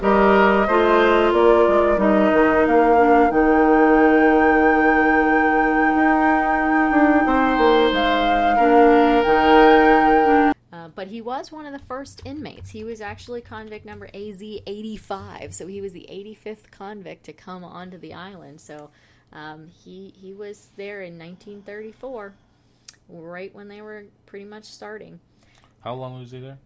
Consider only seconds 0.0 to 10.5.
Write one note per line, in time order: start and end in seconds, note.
0.00 0.67 G3
0.00 0.66 G4
0.00 0.67 A#4
0.00 1.33 D#5
0.67 1.32 A3
0.67 1.96 F4
0.67 1.33 C5
1.32 1.65 A#3
1.32 7.26 A#4
1.32 1.99 D5
1.68 1.97 G#3
1.96 2.30 G3
1.96 2.95 D#4
1.96 2.66 D#5
2.33 2.66 D#3
2.66 3.30 A#3
2.66 3.30 F5
2.96 3.29 D4
3.29 5.94 D#3
3.29 8.56 D#4
3.29 7.92 G5
5.95 6.91 D#4
6.91 7.24 D4
7.25 7.57 C4
7.25 8.55 C5
7.57 7.90 A#3
7.92 8.57 G#3
7.92 9.22 F5
8.55 9.23 A#3
8.55 9.24 D4
8.55 10.52 A#4
9.22 10.52 D#3
9.22 10.23 D#4
9.22 10.52 G5
10.23 10.52 D4